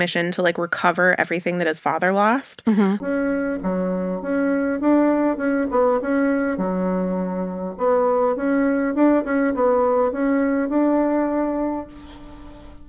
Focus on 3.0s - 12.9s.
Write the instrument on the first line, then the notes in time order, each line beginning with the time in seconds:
bassoon
3.00 C#4
3.62 F#3
4.21 C#4
4.80 D4
5.37 C#4
5.71 B3
6.01 C#4
6.57 F#3
7.77 B3
8.36 C#4
8.94 D4
9.24 C#4
9.54 B3
10.12 C#4
10.69 D4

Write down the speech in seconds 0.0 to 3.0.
mission to like recover everything that his father lost, Mm-hmm.